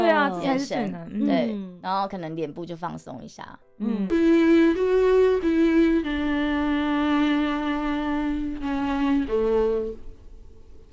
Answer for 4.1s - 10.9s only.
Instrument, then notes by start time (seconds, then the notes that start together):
viola
4.10 E4
4.75 F#4
5.42 E4
6.03 D4
8.61 C#4
9.28 A3